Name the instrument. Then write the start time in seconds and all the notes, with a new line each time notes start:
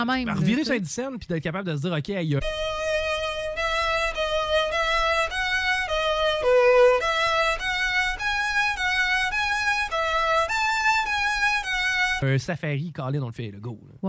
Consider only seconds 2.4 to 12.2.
violin
2.41 D#5
3.56 E5
4.15 D#5
4.71 E5
5.30 F#5
5.88 D#5
6.42 B4
7.00 E5
7.59 F#5
8.18 G#5
8.76 F#5
9.31 G#5
9.91 E5
10.48 A5
11.05 G#5
11.63 F#5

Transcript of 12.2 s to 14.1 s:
un safari, Colin, on le fait, le go. là.